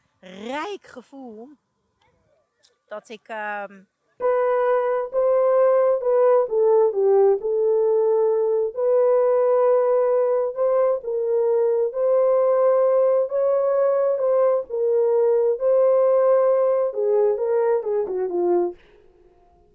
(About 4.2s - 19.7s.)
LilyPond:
\new Staff \with { instrumentName = "horn" } { \time 4/4 \tempo 4 = 132 b'2 c''2 | b'4 a'4 g'4 a'4~ | a'2 b'2~ | b'2 c''4 ais'4~ |
ais'4 c''2. | cis''2 c''4 ais'4~ | ais'4 c''2. | gis'4 ais'4 gis'8 fis'8 f'4 | }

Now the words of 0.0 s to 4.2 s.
rijk gevoel. Dat ik, um,